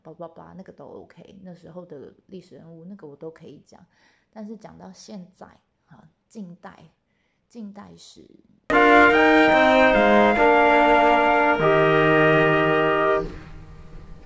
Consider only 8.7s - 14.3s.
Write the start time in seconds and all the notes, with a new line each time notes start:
8.70 D4 F4 A#4 F5
9.10 D#4 G5
9.52 C4 C5
9.94 G#3 F5
10.36 A#3 D4 A#4
11.59 D#3 G4 D#5